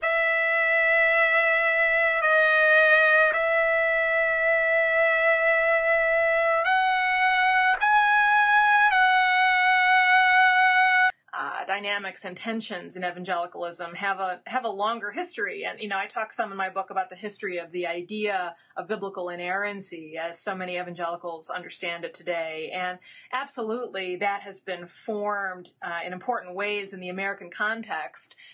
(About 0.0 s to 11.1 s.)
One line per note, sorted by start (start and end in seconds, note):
0.02 2.21 E5
2.21 3.32 D#5
3.33 6.65 E5
6.65 7.76 F#5
7.80 8.91 G#5
8.91 11.10 F#5